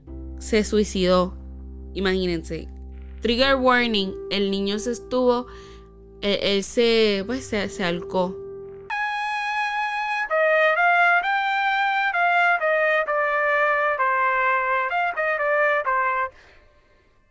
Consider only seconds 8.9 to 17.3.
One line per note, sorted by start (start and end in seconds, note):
8.90 10.28 G#5
10.29 10.75 D#5
10.75 11.22 F5
11.22 12.13 G5
12.13 12.59 F5
12.59 13.06 D#5
13.06 13.98 D5
13.98 14.89 C5
14.89 15.12 F5
15.16 15.38 D#5
15.38 15.84 D5
15.85 16.31 C5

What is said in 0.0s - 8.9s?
se suicidó. Imagínense. Trigger warning, el niño se estuvo, él, se, pues se, se alcó